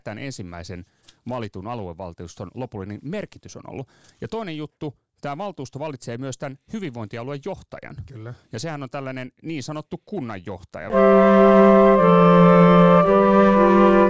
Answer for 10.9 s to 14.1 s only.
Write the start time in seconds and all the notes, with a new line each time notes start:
10.90 G3 G4 C5 E5
11.96 F3 A4 D5
13.03 G3 G4 B4
13.56 F4